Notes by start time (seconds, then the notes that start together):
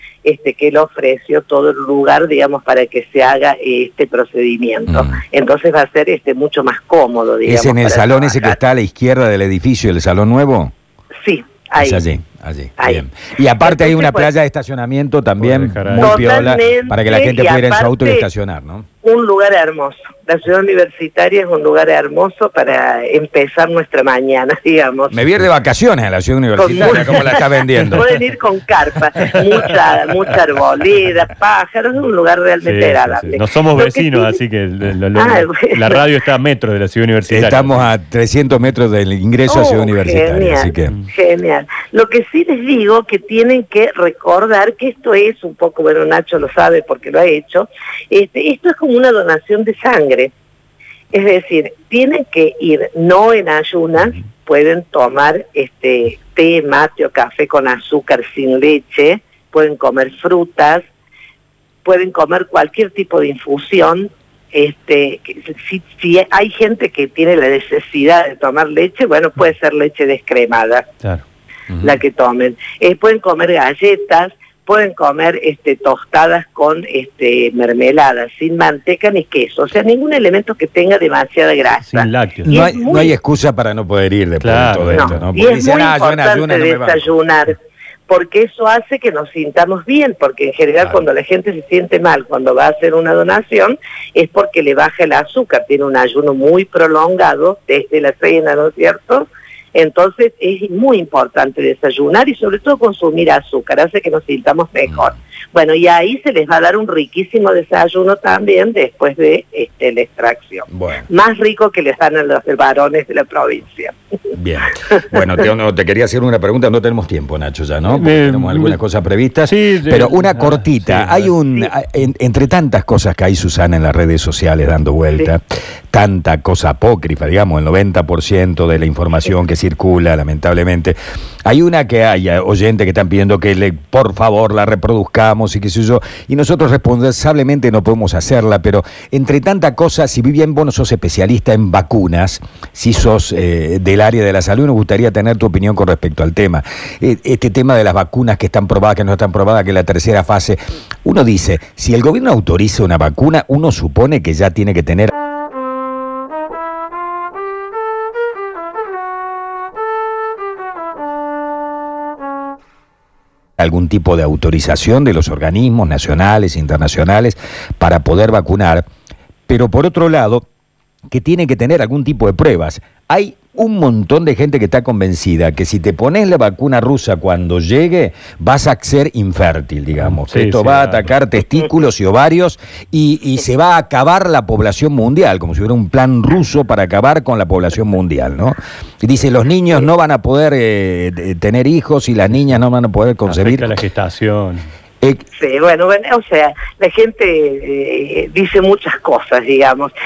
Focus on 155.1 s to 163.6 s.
155.10 D4
155.51 C4
156.29 D#4
156.51 E4
156.91 F4
157.34 G4
157.72 A4
158.13 A#4
158.35 G4
158.55 E4
158.74 A4
158.85 G4
158.92 F#4
159.75 A4
160.37 G4
160.57 F#4
160.76 E4
160.96 D4
162.17 C#4